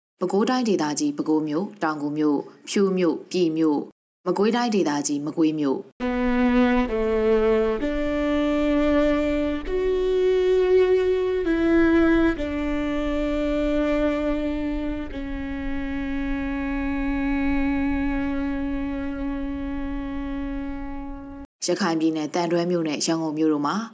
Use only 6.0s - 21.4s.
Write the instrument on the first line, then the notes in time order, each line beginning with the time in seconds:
viola
6.00 B3
6.88 A3
7.80 D4
9.67 F#4
11.45 E4
12.36 D4
15.11 C#4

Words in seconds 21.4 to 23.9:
ရခိုင်ပြည်နယ်တန်တွဲမြို့နဲ့ရန်ကုန်မြို့တို့မှာ